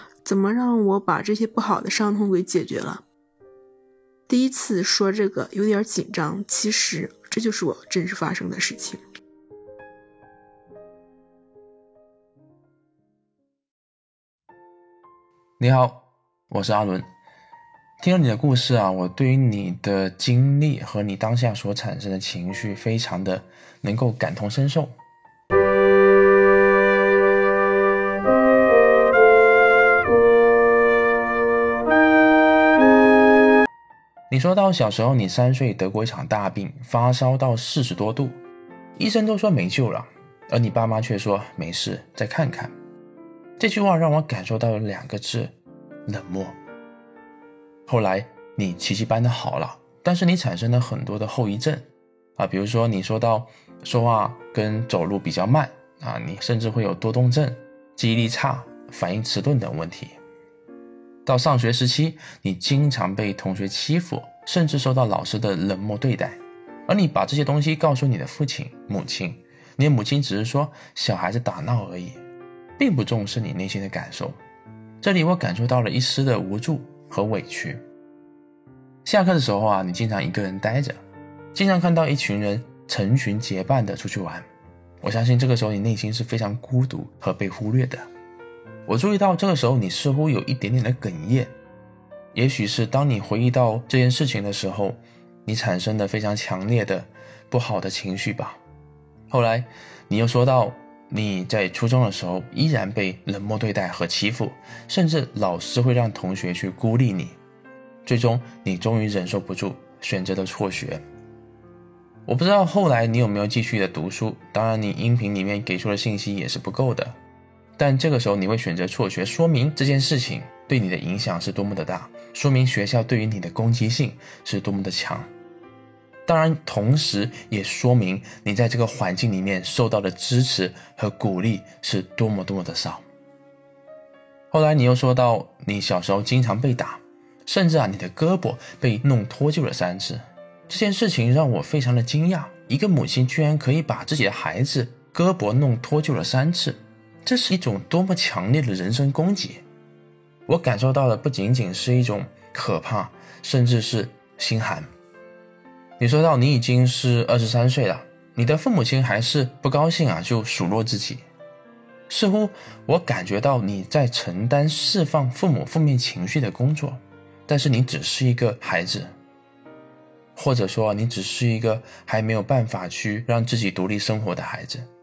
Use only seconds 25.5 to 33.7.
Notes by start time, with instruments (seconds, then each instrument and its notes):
25.50 tuba G3, trombone G4, horn B4, trumpet D5
28.24 tuba C4, horn C5, trumpet D#5
28.68 tuba A#3
29.12 tuba A3, trombone F4, trumpet F5
30.03 tuba A#3, horn A#4, trumpet D5
31.85 trombone D#4, tuba D#4, trumpet G5
32.77 tuba C4, horn G#4, trumpet G#5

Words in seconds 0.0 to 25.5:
怎么让我把这些不好的伤痛给解决了。第一次说这个有点紧张，其实这就是我真实发生的事情。你好，我是阿伦。听了你的故事啊，我对于你的经历和你当下所产生的情绪，非常的能够感同身受。